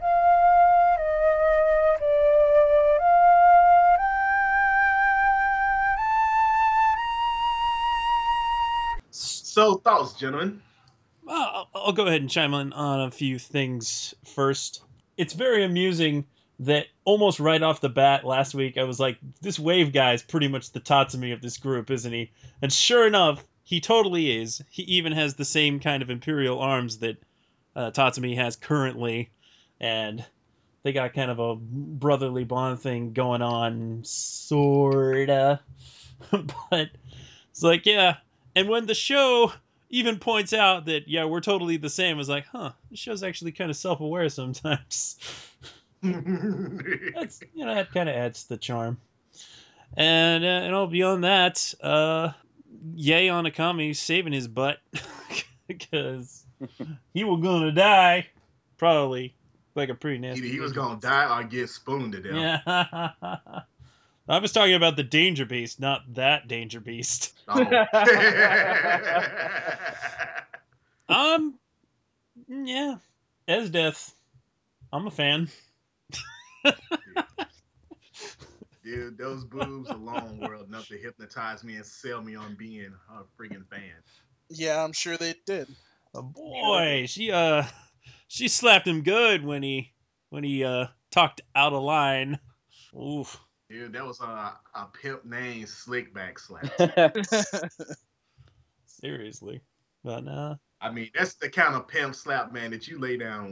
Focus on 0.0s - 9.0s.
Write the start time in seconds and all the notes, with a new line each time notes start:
0.00 F5
0.97 D#5
2.00 D5
2.98 F5
3.96 G5
5.96 A5
6.95 A#5